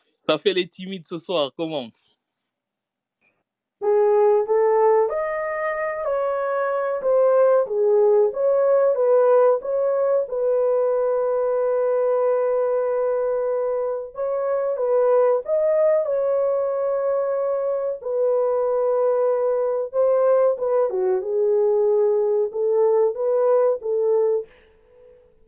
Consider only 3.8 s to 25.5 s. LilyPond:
\new Staff \with { instrumentName = "horn" } { \time 4/4 \tempo 4 = 93 gis'4 a'4 dis''4. cis''8~ | cis''4 c''4 gis'4 cis''4 | b'4 cis''4 b'2~ | b'1 |
cis''4 b'4 dis''4 cis''4~ | cis''2 b'2~ | b'4 c''4 b'8 fis'8 gis'4~ | gis'4 a'4 b'4 a'4 | }